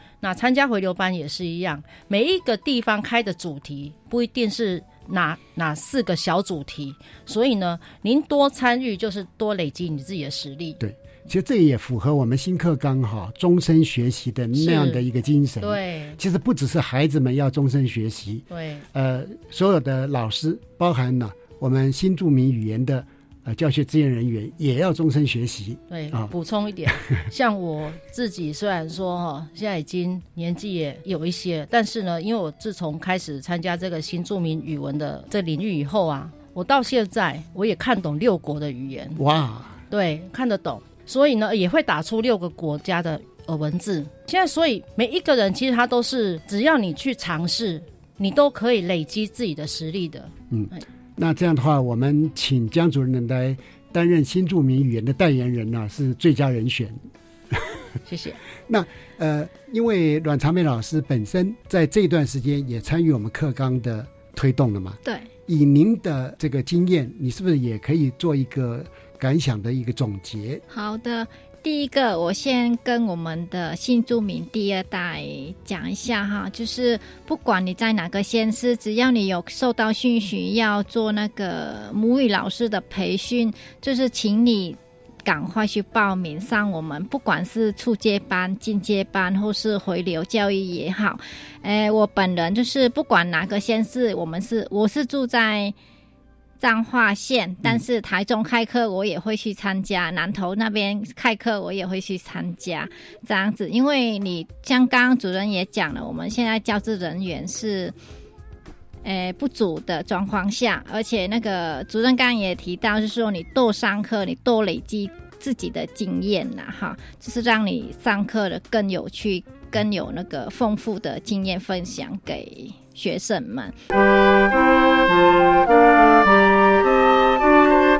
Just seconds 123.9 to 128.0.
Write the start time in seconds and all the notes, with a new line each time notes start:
123.90 G3 G4 B4 G5
124.50 C4 E4 C5
125.07 F3 F4 A5
125.38 G5
125.65 A#3 D4 D5 F5
125.96 A3
126.23 G3 G4 A#5
126.82 C4 D#5 A5
127.38 D4 F#4 D5
127.69 C5